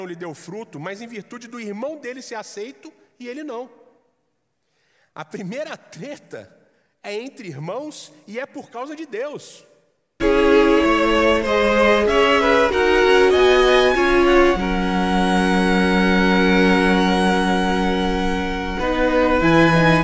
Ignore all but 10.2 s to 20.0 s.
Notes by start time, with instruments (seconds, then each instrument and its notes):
10.20 cello C#4, viola E4, violin G#4 C#5
10.83 cello A3, violin C#5
11.42 cello G#3, viola G#4, violin C5 D#5
12.06 cello C#4, violin C#5 E5
12.40 violin B4
12.69 cello D#4, viola F#4, violin A#4 F#5
13.04 cello C#4
13.30 cello B3, violin D#5 G#5
13.94 cello C#4, viola F4, violin C#5
14.26 violin F#5
14.55 cello F#3, viola C#4, violin A#4
18.79 cello B3, viola D#4, violin B4
19.40 cello E3, viola E4, violin G#5
19.74 viola D#4